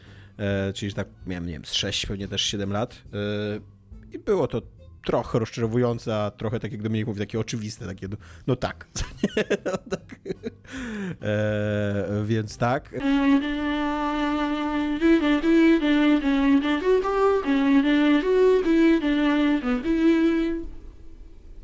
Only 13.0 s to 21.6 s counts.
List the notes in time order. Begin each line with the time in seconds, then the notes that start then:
13.00 C#4
13.41 D4
15.00 E4
15.20 D4
15.43 E4
15.80 D4
16.21 C#4
16.62 D4
16.81 F#4
17.03 G4
17.44 C#4
17.83 D4
18.22 F#4
18.64 E4
19.01 D4
19.62 B3
19.84 E4